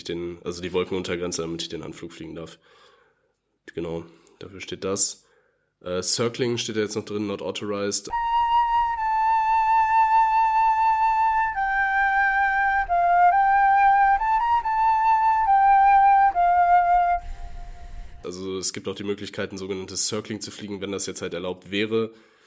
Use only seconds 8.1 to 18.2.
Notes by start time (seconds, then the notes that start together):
8.10 A#5
8.96 A5
11.54 G5
12.88 F5
13.31 G5
14.18 A5
14.39 A#5
14.63 A5
15.46 G5
16.33 F5